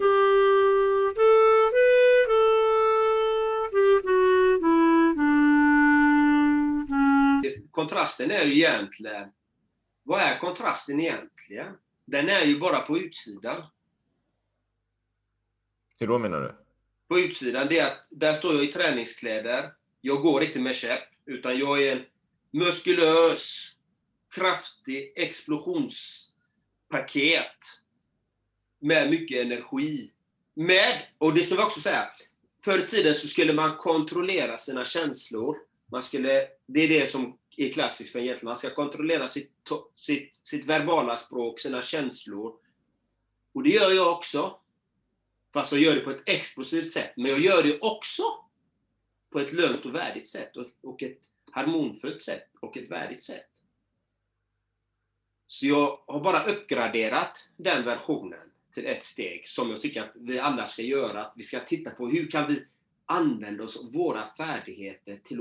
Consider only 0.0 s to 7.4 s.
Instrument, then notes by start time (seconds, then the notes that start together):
clarinet
0.00 G4
1.15 A4
1.72 B4
2.26 A4
3.72 G4
4.03 F#4
4.59 E4
5.14 D4
6.86 C#4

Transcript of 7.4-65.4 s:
det? Kontrasten är ju egentligen... Vad är kontrasten egentligen? Den är ju bara på utsidan. Hur då menar du? På utsidan, det är att där står jag i träningskläder. Jag går inte med käpp, utan jag är en muskulös, kraftig explosionspaket med mycket energi. Med, och det ska vi också säga, förr i tiden så skulle man kontrollera sina känslor. Man skulle, det är det som är klassiskt för en gentleman. Man ska kontrollera sitt, sitt, sitt verbala språk, sina känslor. Och det gör jag också. Fast jag gör det på ett explosivt sätt. Men jag gör det också på ett lugnt och värdigt sätt. Och, och ett harmonfullt sätt och ett värdigt sätt. Så jag har bara uppgraderat den versionen till ett steg som jag tycker att vi alla ska göra. Att vi ska titta på hur kan vi använda oss av våra färdigheter till